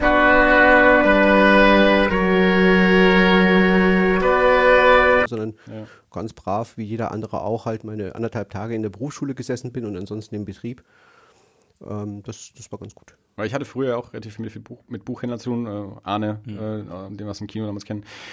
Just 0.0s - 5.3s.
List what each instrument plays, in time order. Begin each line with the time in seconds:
0.00 cello B3, horn D4, oboe F#4, trumpet B4
1.04 cello G3, oboe B4
2.09 cello F#3, horn F#4, oboe A#4, trumpet C#5
4.20 cello B3, oboe B4, trumpet D5